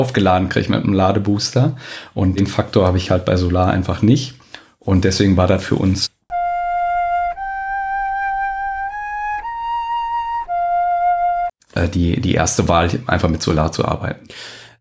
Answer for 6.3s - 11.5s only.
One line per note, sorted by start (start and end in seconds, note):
6.30 7.33 F5
7.34 8.89 G5
8.89 9.41 G#5
9.41 10.45 A#5
10.47 11.50 F5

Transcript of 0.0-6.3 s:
aufgeladen kriege mit einem Ladebooster. Und den Faktor habe ich halt bei Solar einfach nicht. Und deswegen war das für uns